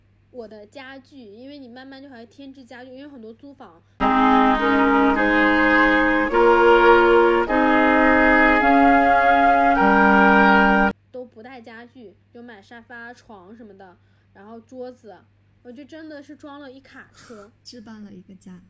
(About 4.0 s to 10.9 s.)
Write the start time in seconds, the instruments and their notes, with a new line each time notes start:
4.00 bassoon G#3, clarinet C4, oboe D#4, flute G#4
4.59 clarinet C#4, flute A#4
5.15 clarinet D#4, oboe G#4, flute C5
6.28 bassoon A#3, clarinet F4, oboe A#4, flute C#5
7.45 bassoon C4, clarinet D#4, oboe G#4, flute D#5
8.60 clarinet C#4, bassoon C#4, flute F5
9.74 bassoon G3, oboe A#4, flute G5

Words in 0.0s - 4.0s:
我的家具，因为你慢慢就还添置家具，因为很多租房